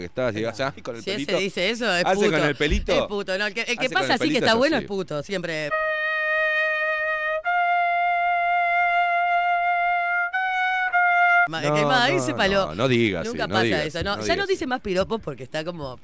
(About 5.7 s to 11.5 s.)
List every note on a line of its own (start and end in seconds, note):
5.70 7.42 D#5
7.44 10.32 F5
10.32 10.89 F#5
10.92 11.47 F5